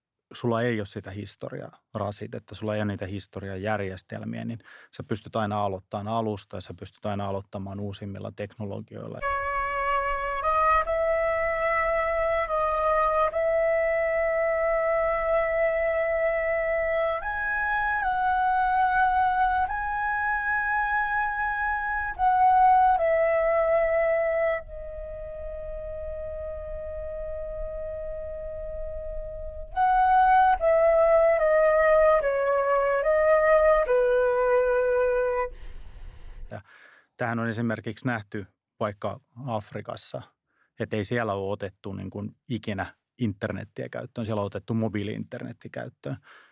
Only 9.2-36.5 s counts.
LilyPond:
\new Staff \with { instrumentName = "flute" } { \time 4/4 \tempo 4 = 73 cis''4. dis''8 e''2 | dis''4 e''2.~ | e''4.~ e''16 gis''4 fis''4~ fis''16~ | fis''8. gis''2. fis''16~ |
fis''8. e''2 dis''4~ dis''16~ | dis''1~ | dis''4 fis''4 e''4 dis''4 | cis''4 dis''4 b'2 | }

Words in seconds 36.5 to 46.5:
Ja tähän on esimerkiksi nähty vaikka Afrikassa, että ei siellä ole otettu niin kuin ikinä internettiä käyttöön, siellä on otettu mobiili-internetti käyttöön.